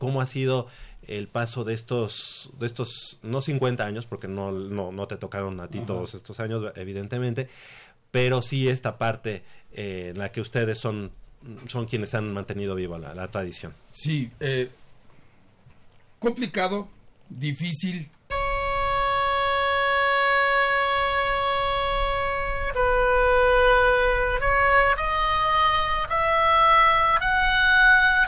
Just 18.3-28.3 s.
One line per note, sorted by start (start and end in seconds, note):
18.30 22.73 C#5
22.74 24.40 B4
24.40 24.96 C#5
24.96 26.07 D#5
26.09 27.20 E5
27.20 28.27 F#5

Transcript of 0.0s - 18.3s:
¿Cómo ha sido el paso de estos, de estos, no 50 años, porque no, no, no te tocaron a ti Ajá. todos estos años, evidentemente, pero sí esta parte eh, en la que ustedes son, son quienes han mantenido viva la, la tradición? Sí, eh, complicado, difícil,